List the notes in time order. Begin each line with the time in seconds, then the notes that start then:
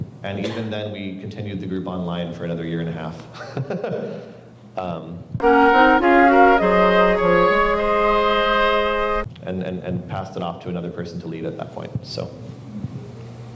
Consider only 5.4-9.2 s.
5.40 A#3 C#4 A#4 F#5
5.72 C4 D#4
5.98 C#4 F4 G#4 F5
6.26 F#4 A#4
6.57 F#3 G#4 C5 D#5
7.17 F3 C#5
7.50 G#3
7.75 C5 D#5